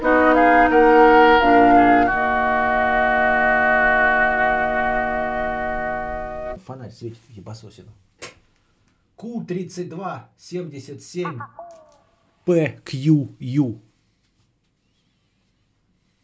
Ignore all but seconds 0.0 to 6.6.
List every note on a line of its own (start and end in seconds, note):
0.00 0.69 B3
0.00 1.38 D#4
0.00 0.34 F#4
0.00 0.34 D#5
0.34 0.69 G#4
0.34 0.68 F5
0.70 1.39 A#3
0.70 1.74 A#4
0.70 1.39 F#5
1.39 2.09 A#2
1.39 2.09 D4
1.39 2.08 F5
1.75 2.05 G#4
2.05 6.56 D#3
2.05 6.56 A#3
2.05 6.53 F#4
2.05 6.56 D#5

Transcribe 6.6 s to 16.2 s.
фонарь светит ебасосину. Q32 77 PQU.